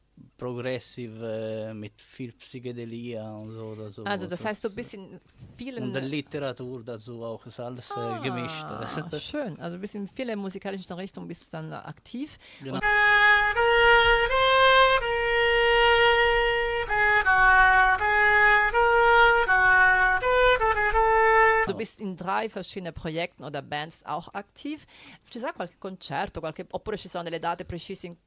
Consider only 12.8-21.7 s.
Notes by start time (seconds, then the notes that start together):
12.81 G#4
13.55 A#4
14.29 C5
15.01 A#4
16.87 G#4
17.24 F#4
17.99 G#4
18.73 A#4
19.46 F#4
20.21 B4
20.59 A4
20.74 G#4
20.93 A4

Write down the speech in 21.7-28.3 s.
du bist in drei verschiedenen Projekten oder Bands auch aktiv. Ci sarà qualche concerto, qualche... oppure ci sono delle date precise in...